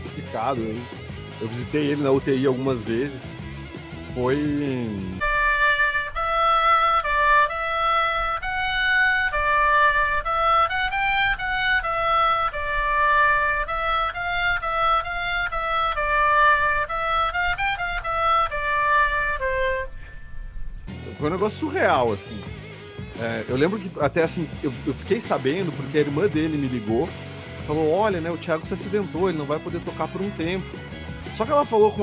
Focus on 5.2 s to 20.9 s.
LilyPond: \new Staff \with { instrumentName = "oboe" } { \time 4/4 \tempo 4 = 131 d''2 e''2 | d''4 e''2 fis''4~ | fis''4 d''2 e''4 | fis''8 g''4 fis''4 e''4. |
d''2~ d''8 e''4 f''8~ | f''8 e''4 f''4 e''4 d''8~ | d''4. e''4 f''8 g''8 f''8 | e''4 d''2 c''4 | }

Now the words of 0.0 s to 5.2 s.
complicado. Eu, eu visitei ele na UTI algumas vezes. Foi,